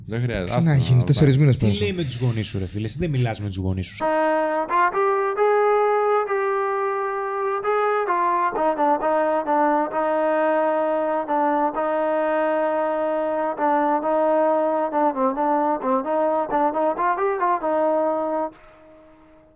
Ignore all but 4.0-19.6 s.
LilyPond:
\new Staff \with { instrumentName = "trombone" } { \time 4/4 \tempo 4 = 132 dis'4. f'8 g'4 gis'4~ | gis'4 g'2. | gis'4 f'4 dis'8 d'8 dis'4 | d'4 dis'2. |
d'4 dis'2.~ | dis'4 d'4 dis'2 | d'8 c'8 d'4 c'8 dis'4 d'8 | dis'8 f'8 g'8 f'8 dis'2 | }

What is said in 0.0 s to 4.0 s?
Δεν χρειάζεται. Τι Άστα να γίνει, τέσσερι μήνες Τι πέρασαν. λέει με τους γονείς σου, ρε φίλε. Εσύ δεν μιλάς με τους γονείς σου.